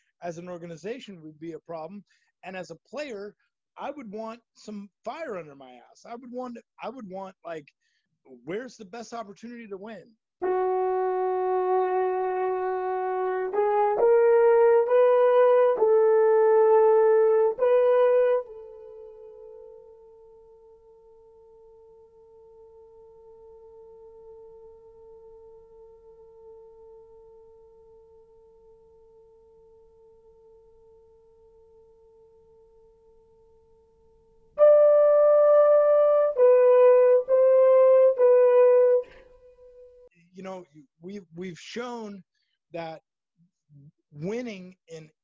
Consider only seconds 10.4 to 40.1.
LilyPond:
\new Staff \with { instrumentName = "horn" } { \time 4/4 \tempo 4 = 67 fis'2.~ fis'8 gis'8 | ais'4 b'4 a'2 | b'4 a'2.~ | a'1~ |
a'1~ | a'1~ | a'2. d''4~ | d''4 b'4 c''4 b'4 | }